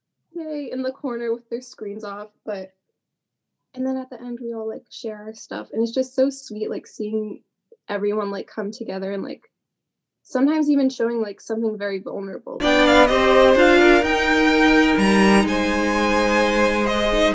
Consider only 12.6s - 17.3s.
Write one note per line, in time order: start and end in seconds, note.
12.60 13.09 B3
12.60 13.08 D4
12.60 13.07 D5
12.60 12.86 G5
12.86 13.06 F5
13.06 13.55 C4
13.06 13.55 G4
13.06 13.78 C5
13.06 13.53 D#5
13.55 14.02 D4
13.55 14.03 F4
13.55 14.03 F5
13.78 15.44 A#4
14.02 14.96 D#4
14.02 16.83 D#4
14.02 14.98 G5
14.97 15.43 G3
14.97 15.45 A#5
15.43 17.32 G#3
15.43 17.34 C5
15.43 16.86 G#5
16.83 17.07 G#4
16.83 17.33 D#5
17.12 17.34 D#4